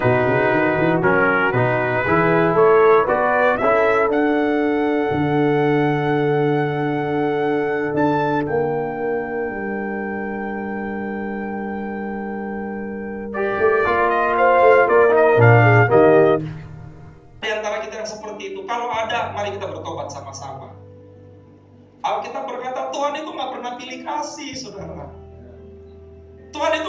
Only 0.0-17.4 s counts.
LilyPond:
<<
  \new Staff \with { instrumentName = "trumpet" } { \time 4/4 \tempo 4 = 117 b'2 ais'4 b'4~ | b'4 cis''4 d''4 e''4 | fis''1~ | fis''2.~ fis''8 a''8~ |
a''8 g''2.~ g''8~ | g''1~ | g''2 d''4. dis''8 | f''4 d''8 dis''8 f''4 dis''4 | }
  \new Staff \with { instrumentName = "horn" } { \time 4/4 fis'1 | gis'4 a'4 b'4 a'4~ | a'1~ | a'1~ |
a'4 ais'2.~ | ais'1~ | ais'1 | c''4 ais'4. gis'8 g'4 | }
  \new Staff \with { instrumentName = "trombone" } { \time 4/4 dis'2 cis'4 dis'4 | e'2 fis'4 e'4 | d'1~ | d'1~ |
d'1~ | d'1~ | d'2 g'4 f'4~ | f'4. dis'8 d'4 ais4 | }
  \new Staff \with { instrumentName = "tuba" } { \time 4/4 b,8 cis8 dis8 e8 fis4 b,4 | e4 a4 b4 cis'4 | d'2 d2~ | d2.~ d8 d'8~ |
d'8 ais2 g4.~ | g1~ | g2~ g8 a8 ais4~ | ais8 a8 ais4 ais,4 dis4 | }
>>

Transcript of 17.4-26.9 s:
di antara kita yang seperti itu? Kalau ada, mari kita bertobat sama-sama. Alkitab berkata Tuhan itu nggak pernah pilih kasih, saudara. Tuhan itu